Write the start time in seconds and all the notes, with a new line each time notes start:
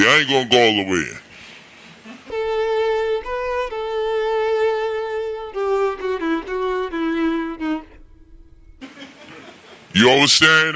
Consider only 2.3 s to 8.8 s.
2.30 A4
3.24 B4
3.70 A4
5.53 G4
6.00 F#4
6.20 E4
6.47 F#4
6.91 E4
7.58 D#4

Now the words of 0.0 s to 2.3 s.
I ain't gonna go all the way in.